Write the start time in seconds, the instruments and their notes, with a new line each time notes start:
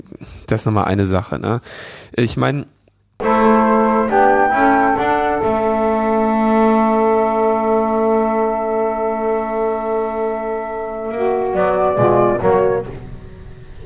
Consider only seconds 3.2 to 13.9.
3.20 double bass A3, trombone E4, saxophone A4, flute C5
4.06 double bass B3, trombone D4, saxophone G4, flute G5
4.49 double bass C#4, trombone E4
4.56 saxophone A4
4.96 double bass D4, trombone D4, flute F#5
5.39 double bass A3, trombone C#4, flute E5
11.11 double bass A#3, saxophone F#4
11.53 trombone F#3, double bass B3, flute D5
11.95 double bass B2, trombone G#3, saxophone F4
12.39 double bass F#3, trombone A#3, saxophone F#4, flute C#5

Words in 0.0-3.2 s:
das ist nochmal eine Sache. Ne? Ich meine,